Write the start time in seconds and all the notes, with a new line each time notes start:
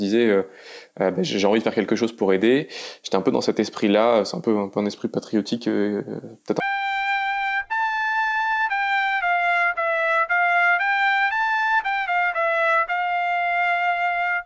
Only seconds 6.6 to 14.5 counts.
6.60 G5
7.70 A5
8.69 G5
9.21 F5
9.76 E5
10.29 F5
10.79 G5
11.31 A5
11.84 G5
12.07 F5
12.34 E5
12.88 F5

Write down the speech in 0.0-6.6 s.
disait ben, j'ai envie de faire quelque chose pour aider. J'étais un peu dans cet esprit-là, c'est un peu, un peu un esprit patriotique, peut-être